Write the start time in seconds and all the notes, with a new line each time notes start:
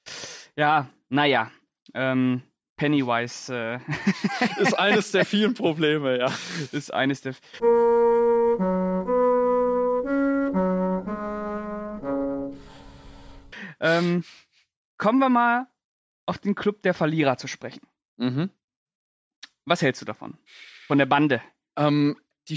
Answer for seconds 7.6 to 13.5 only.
7.60 A#3
8.58 F#3
9.04 B3
10.03 C#4
10.53 F#3
11.06 G#3
12.01 C#3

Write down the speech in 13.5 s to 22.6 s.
Ähm, kommen wir mal auf den Club der Verlierer zu sprechen. Mhm. Was hältst du davon? Von der Bande? Ähm, die